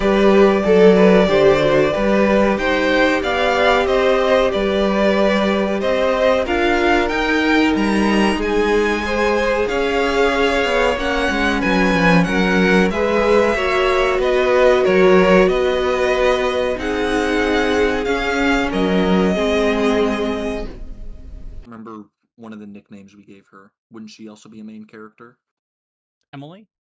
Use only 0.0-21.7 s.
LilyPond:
<<
  \new Staff \with { instrumentName = "violin" } { \time 4/4 \tempo 4 = 93 d''1 | g''4 f''4 dis''4 d''4~ | d''4 dis''4 f''4 g''4 | ais''4 gis''2 f''4~ |
f''4 fis''4 gis''4 fis''4 | e''2 dis''4 cis''4 | dis''2 fis''2 | f''4 dis''2. | }
  \new Staff \with { instrumentName = "violin" } { \time 4/4 b'4 a'8 b'8 c''4 b'4 | c''4 d''4 c''4 b'4~ | b'4 c''4 ais'2~ | ais'4 gis'4 c''4 cis''4~ |
cis''2 b'4 ais'4 | b'4 cis''4 b'4 ais'4 | b'2 gis'2~ | gis'4 ais'4 gis'2 | }
  \new Staff \with { instrumentName = "viola" } { \time 4/4 g'4 a'4 g'8 fis'8 g'4~ | g'1~ | g'2 f'4 dis'4~ | dis'2 gis'2~ |
gis'4 cis'2. | gis'4 fis'2.~ | fis'2 dis'2 | cis'2 c'2 | }
  \new Staff \with { instrumentName = "cello" } { \time 4/4 g4 fis4 d4 g4 | dis'4 b4 c'4 g4~ | g4 c'4 d'4 dis'4 | g4 gis2 cis'4~ |
cis'8 b8 ais8 gis8 fis8 f8 fis4 | gis4 ais4 b4 fis4 | b2 c'2 | cis'4 fis4 gis2 | }
>>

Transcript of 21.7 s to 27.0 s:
remember one of the nicknames we gave her. Wouldn't she also be a main character? Emily,